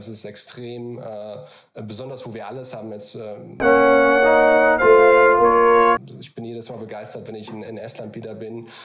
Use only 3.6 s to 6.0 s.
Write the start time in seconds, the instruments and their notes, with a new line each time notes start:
3.60 tuba A#3, trombone C#4, horn C#5, trumpet F#5
4.23 trombone D#4
4.78 tuba A3, trombone F4, horn C5, trumpet F5
5.37 tuba A#3, horn A#4, trumpet C#5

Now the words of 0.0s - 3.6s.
Es ist extrem, äh, besonders wo wir alles haben. Jetzt, äh,